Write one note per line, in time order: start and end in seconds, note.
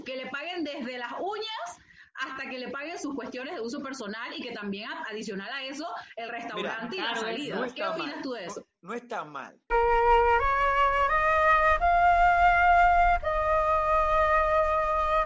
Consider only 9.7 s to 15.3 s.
9.70 10.39 A#4
10.39 11.08 C#5
11.08 11.78 D#5
11.79 13.19 F5
13.22 15.26 D#5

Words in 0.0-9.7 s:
Que le paguen desde las uñas hasta que le paguen sus cuestiones de uso personal y que también adicional a eso el restaurante y la salida. ¿Qué opinas tú de eso? No, está mal.